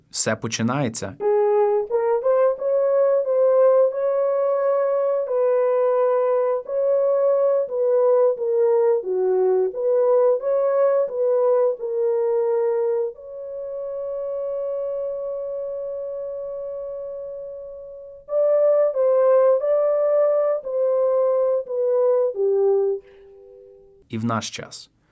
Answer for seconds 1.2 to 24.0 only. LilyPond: \new Staff \with { instrumentName = "horn" } { \time 4/4 \tempo 4 = 88 gis'4 ais'8 c''8 cis''4 c''4 | cis''2 b'2 | cis''4. b'4 ais'4 fis'8~ | fis'8 b'4 cis''4 b'4 ais'8~ |
ais'4. cis''2~ cis''8~ | cis''1~ | cis''4 d''4 c''4 d''4~ | d''8 c''4. b'4 g'4 | }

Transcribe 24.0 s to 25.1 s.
і в наш час.